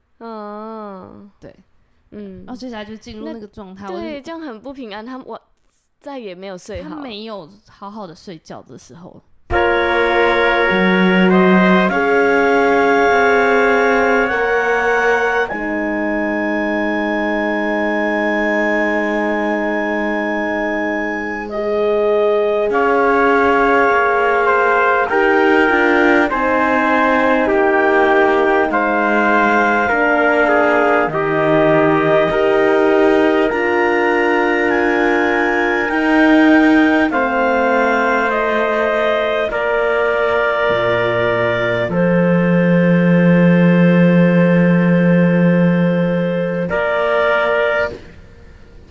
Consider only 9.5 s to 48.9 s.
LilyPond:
<<
  \new Staff \with { instrumentName = "clarinet" } { \time 4/4 \tempo 4 = 50 cis''4. dis''8 f''2 | fis''4 gis''2.~ | gis''2 dis''4 f''4~ | f''4 g''4 gis''4 g''4 |
f''2 dis''2 | ais''4 gis''4 g''4 f''4 | dis''4 d''2 c''4~ | c''2. d''4 | }
  \new Staff \with { instrumentName = "trumpet" } { \time 4/4 ais'4. c''8 cis''2~ | cis''4 c''2.~ | c''2. cis''4~ | cis''8 c''8 ais'4 c''4 g'4 |
c''4 ais'8 gis'8 g'4 ais'4~ | ais'2. c''4~ | c''4 ais'2 a'4~ | a'2. ais'4 | }
  \new Staff \with { instrumentName = "horn" } { \time 4/4 f'4 fis'4 gis'2 | ais'4 dis'2.~ | dis'2 gis'2~ | gis'4 g'8 f'8 dis'2~ |
dis'4 d'4 dis'4 g'4 | f'2 dis'4 c'4 | f'1~ | f'1 | }
  \new Staff \with { instrumentName = "cello" } { \time 4/4 ais4 fis4 cis'4 c'4 | ais4 gis2.~ | gis2. cis'4 | ais4 dis'8 d'8 c'4 ais4 |
gis4 ais4 dis4 dis'4 | d'2 dis'4 a4~ | a4 ais4 ais,4 f4~ | f2. ais4 | }
>>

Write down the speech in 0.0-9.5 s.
嗯，对，嗯，然后接下来就进入那个状态。对，这样很不平安。他我再也没有睡好，他没有好好的睡觉的时候，